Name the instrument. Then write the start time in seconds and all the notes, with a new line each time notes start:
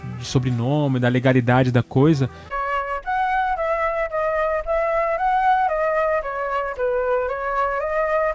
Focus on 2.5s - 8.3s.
flute
2.50 C#5
3.04 F#5
3.56 E5
4.10 D#5
4.65 E5
5.17 F#5
5.68 D#5
6.22 C#5
6.77 B4
7.28 C#5
7.80 D#5